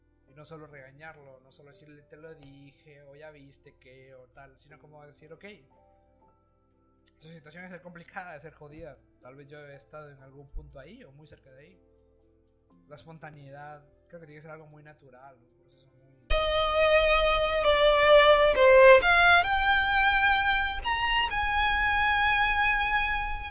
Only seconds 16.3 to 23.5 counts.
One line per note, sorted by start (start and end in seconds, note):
16.30 17.63 D#5
17.63 18.54 D5
18.55 19.00 C5
19.01 19.43 F5
19.43 20.79 G5
20.84 21.29 A#5
21.30 23.50 G#5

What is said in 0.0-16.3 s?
y no solo regañarlo, no solo decirle te lo dije o ya viste que o tal, sino como decir, ok, su situación es ser complicada, es ser jodida, tal vez yo he estado en algún punto ahí o muy cerca de ahí. La espontaneidad, creo que tiene que ser algo muy natural, un proceso